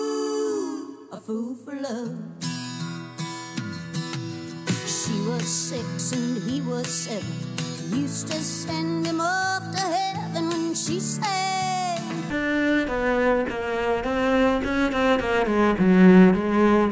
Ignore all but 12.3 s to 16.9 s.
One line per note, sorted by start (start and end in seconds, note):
12.30 12.87 D4
12.87 13.45 B3
13.49 14.04 A#3
14.04 14.61 C4
14.64 14.92 C#4
14.92 15.20 C4
15.20 15.46 A#3
15.46 15.75 G#3
15.78 16.33 F#3
16.33 16.91 G#3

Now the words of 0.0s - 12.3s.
a fool for love. Was six and he was seven. Used to send him off to heaven when she said,